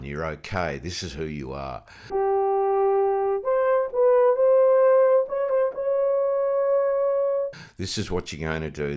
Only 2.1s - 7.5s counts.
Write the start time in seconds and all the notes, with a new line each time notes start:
2.10 G4
3.43 C5
3.92 B4
4.36 C5
5.28 C#5
5.49 C5
5.74 C#5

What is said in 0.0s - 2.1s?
You're okay. This is who you are.